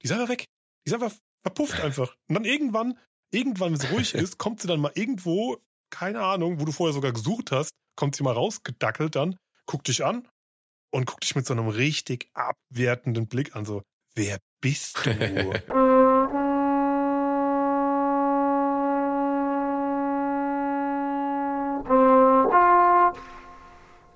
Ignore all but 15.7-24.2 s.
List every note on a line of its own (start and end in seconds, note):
15.70 16.28 C4
16.28 21.85 C#4
21.86 22.48 C4
22.51 23.13 F4